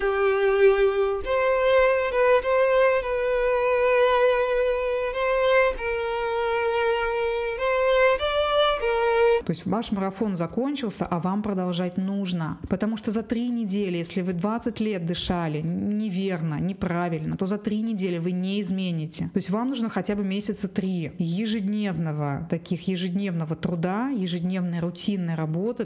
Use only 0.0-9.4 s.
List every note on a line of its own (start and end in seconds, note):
0.00 1.21 G4
1.24 2.11 C5
2.11 2.42 B4
2.42 3.02 C5
3.02 5.13 B4
5.13 5.73 C5
5.77 7.58 A#4
7.58 8.18 C5
8.18 8.79 D5
8.80 9.40 A#4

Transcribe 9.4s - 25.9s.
То есть ваш марафон закончился, а вам продолжать нужно. Потому что за 3 недели, если вы 20 лет дышали неверно, неправильно, то за 3 недели вы не измените. То есть вам нужно хотя бы месяца 3 ежедневного, таких ежедневного труда, ежедневной рутинной работы,